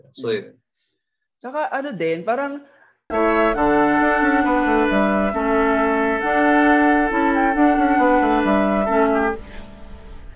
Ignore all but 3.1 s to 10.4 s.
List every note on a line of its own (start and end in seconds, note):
3.10 3.55 A3
3.10 3.53 E4
3.10 3.55 C#5
3.10 3.54 E5
3.53 4.00 D3
3.53 5.31 D4
3.53 4.43 A4
3.53 4.87 F#5
4.00 4.21 D4
4.21 4.43 C#4
4.43 4.65 B3
4.43 5.32 B4
4.65 4.87 A3
4.88 5.33 G3
4.88 6.20 E5
5.32 6.22 A3
5.32 6.21 C#4
5.32 7.99 A4
6.20 7.08 D4
6.20 7.11 D4
6.20 7.09 F#5
7.08 7.55 C#4
7.08 7.53 E4
7.08 7.34 A5
7.34 7.54 G5
7.54 8.86 D4
7.54 7.77 D4
7.54 8.43 F#5
7.77 7.97 C#4
7.97 8.20 B3
7.97 8.85 B4
8.21 8.43 A3
8.44 8.88 G3
8.44 9.33 E5
8.85 9.34 A3
8.85 9.30 C#4
8.85 9.07 A4
9.13 9.36 G4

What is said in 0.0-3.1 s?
So, mm. yun. Saka ano din, parang